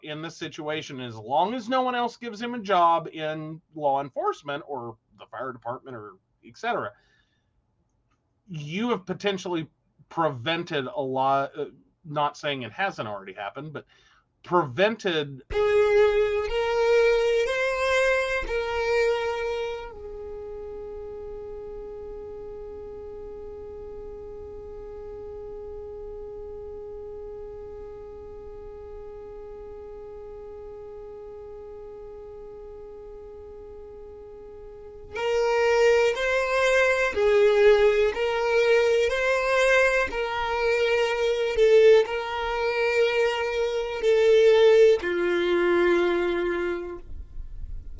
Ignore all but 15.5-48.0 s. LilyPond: \new Staff \with { instrumentName = "violin" } { \time 4/4 \tempo 4 = 61 gis'4 ais'4 c''4 ais'4~ | ais'8 gis'2.~ gis'8~ | gis'1~ | gis'1~ |
gis'1 | ais'4 c''4 gis'4 ais'4 | c''4 ais'4. a'8 ais'4~ | ais'4 a'4 f'2 | }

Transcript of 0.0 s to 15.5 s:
in the situation as long as no one else gives him a job in law enforcement or the fire department or etc you have potentially prevented a lot uh, not saying it hasn't already happened but prevented